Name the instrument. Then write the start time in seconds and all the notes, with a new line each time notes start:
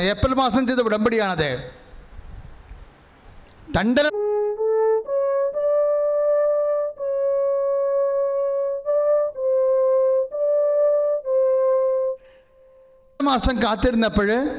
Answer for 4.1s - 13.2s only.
horn
4.10 G#4
4.56 A4
5.05 C#5
5.53 D5
6.97 C#5
8.84 D5
9.34 C5
10.31 D5
11.24 C5